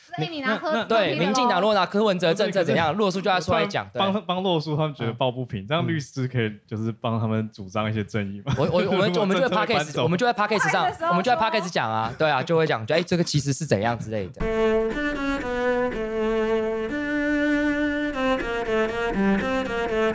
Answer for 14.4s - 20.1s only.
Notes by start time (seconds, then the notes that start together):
14.40 A3
14.93 D4
15.15 C#4
15.41 B3
15.93 A3
16.89 D4
18.14 C4
18.40 A#3
18.66 A3
18.89 A#3
19.14 G3
19.41 C4
19.65 A#3
19.89 A3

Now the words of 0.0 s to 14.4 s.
所以你拿柯对民进党如果拿柯文哲政策怎样，洛书就要出来讲，帮帮洛书他们觉得抱不平，这样律师可以就是帮他们主张一些正义嘛。我我我们 我们就在 Podcast 我们就在 Podcast 上，我们就在 Podcast 讲啊，对啊，就会讲，哎，这个其实是怎样之类的。